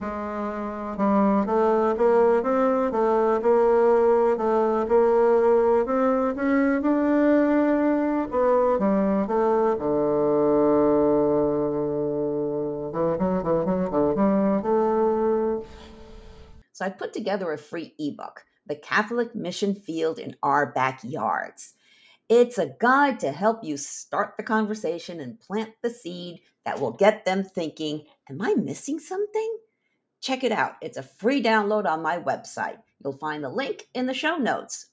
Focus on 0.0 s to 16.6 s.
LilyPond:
\new Staff \with { instrumentName = "bassoon" } { \time 4/4 \tempo 4 = 123 gis2 g4 a4 | ais4 c'4 a4 ais4~ | ais4 a4 ais2 | c'4 cis'4 d'2~ |
d'4 b4 g4 a4 | d1~ | d2~ d8 e8 fis8 e8 | fis8 d8 g4 a2 | }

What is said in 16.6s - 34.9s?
So I put together a free ebook, The Catholic Mission Field in Our Backyards. It's a guide to help you start the conversation and plant the seed that will get them thinking, Am I missing something? Check it out. It's a free download on my website. You'll find the link in the show notes.